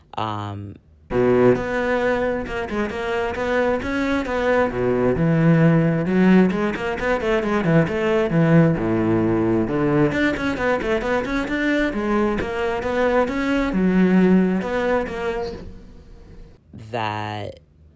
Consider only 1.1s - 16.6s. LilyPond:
\new Staff \with { instrumentName = "cello" } { \time 4/4 \tempo 4 = 133 b,4 b2 ais8 gis8 | ais4 b4 cis'4 b4 | b,4 e2 fis4 | gis8 ais8 b8 a8 gis8 e8 a4 |
e4 a,2 d4 | d'8 cis'8 b8 a8 b8 cis'8 d'4 | gis4 ais4 b4 cis'4 | fis2 b4 ais4 | }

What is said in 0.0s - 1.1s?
um,